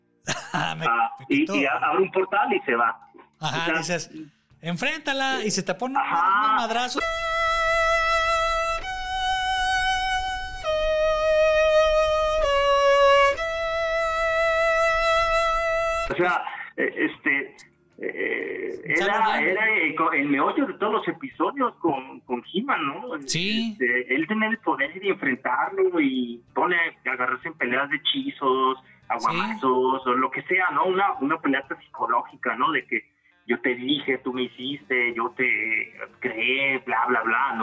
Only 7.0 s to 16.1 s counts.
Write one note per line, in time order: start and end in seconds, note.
7.00 8.81 E5
8.82 10.64 F#5
10.64 12.43 D#5
12.43 13.33 C#5
13.37 16.10 E5